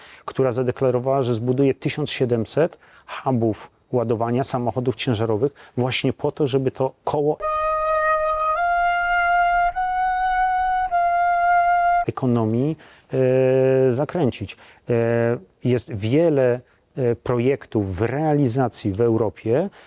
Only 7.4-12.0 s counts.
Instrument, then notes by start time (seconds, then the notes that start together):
flute
7.40 D#5
8.55 F5
9.73 F#5
10.89 F5